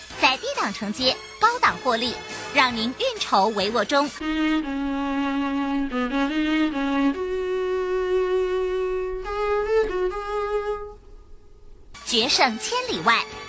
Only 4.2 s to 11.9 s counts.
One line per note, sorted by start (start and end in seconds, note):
4.20 4.62 D#4
4.62 5.88 C#4
5.91 6.10 B3
6.10 6.29 C#4
6.29 6.71 D#4
6.71 7.13 C#4
7.14 9.23 F#4
9.25 9.66 G#4
9.66 9.87 A4
9.89 10.10 F#4
10.10 10.94 G#4